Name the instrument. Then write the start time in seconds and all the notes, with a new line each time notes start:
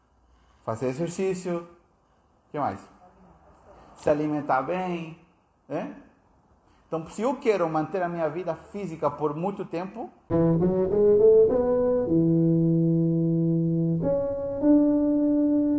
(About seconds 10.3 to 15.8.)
tuba
10.30 E3
10.60 F#3
10.90 G#3
11.18 A3
11.49 B3
12.07 E3
14.02 C#4
14.61 D4